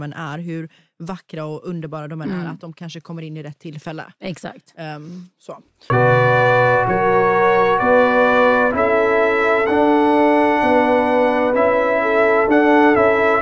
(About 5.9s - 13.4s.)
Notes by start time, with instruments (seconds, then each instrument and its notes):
5.90 tuba B2, trombone F#4, horn B4, trumpet D5
6.87 tuba F#3, horn A#4, trumpet C#5
7.78 tuba B3, horn B4, trumpet D5
8.71 tuba C#4, trombone E4, horn A4, trumpet E5
9.66 tuba D4, trombone D4, trumpet F#5
10.62 tuba B3, horn B4
11.53 tuba C#4, trombone E4, trumpet E5
12.01 horn A4
12.47 tuba D4, trombone D4, trumpet F#5
12.95 tuba C#4, trombone E4, trumpet E5